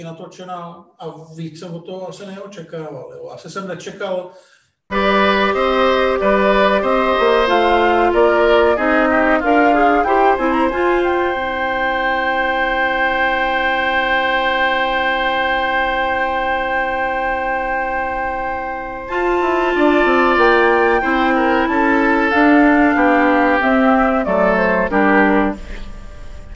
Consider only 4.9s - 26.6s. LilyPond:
<<
  \new Staff \with { instrumentName = "flute" } { \time 4/4 \tempo 4 = 93 d''4 dis''4 d''4 dis''4 | f''4 d''4 dis''4 f''4 | g''8 gis''16 ais''16 gis''8 g''2~ g''8~ | g''1~ |
g''1~ | g''2 a''2 | g''2 a''4 f''4~ | f''4 e''4 d''8 c''8 ais'4 | }
  \new Staff \with { instrumentName = "oboe" } { \time 4/4 b'4 c''4 b'4 c''4~ | c''4 ais'4 gis'8 g'8 f'4 | c''1~ | c''1~ |
c''1~ | c''2. d''4~ | d''4 c''8 ais'8 a'2 | g'2 a'4 g'4 | }
  \new Staff \with { instrumentName = "clarinet" } { \time 4/4 g'1 | f'2 dis'4 ais'8 gis'8 | g'8 e'8 f'4 e'2~ | e'1~ |
e'1~ | e'2 f'2~ | f'4 e'2 d'4~ | d'4 c'4 a4 d'4 | }
  \new Staff \with { instrumentName = "bassoon" } { \time 4/4 g4 c'4 g4 c'8 ais8 | a4 ais4 c'4 d'4 | e'8 c'8 f'4 c'2~ | c'1~ |
c'1~ | c'2 f'8 e'8 d'8 c'8 | ais4 c'4 cis'4 d'4 | b4 c'4 fis4 g4 | }
>>